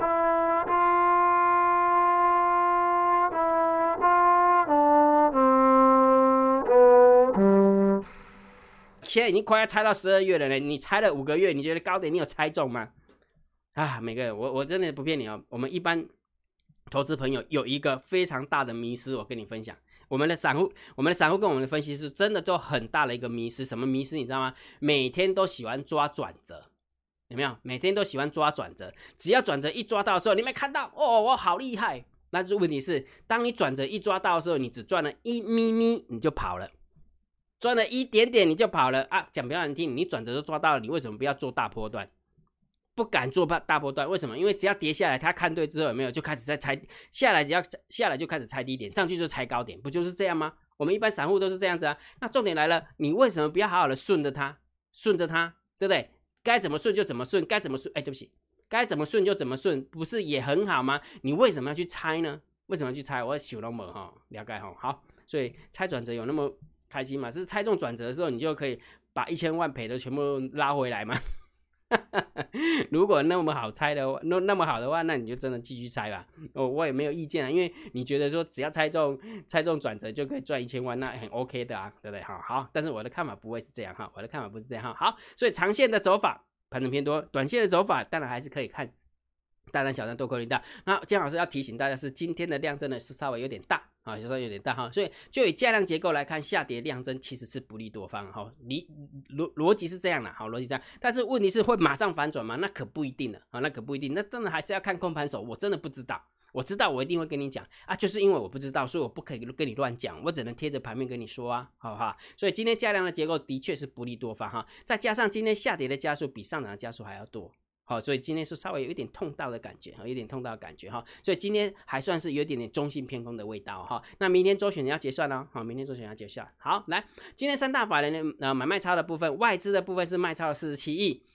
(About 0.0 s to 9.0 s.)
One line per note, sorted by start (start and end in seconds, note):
0.00 0.67 E4
0.67 3.31 F4
3.31 3.98 E4
4.01 4.67 F4
4.67 5.32 D4
5.32 6.65 C4
6.66 7.33 B3
7.35 8.02 G3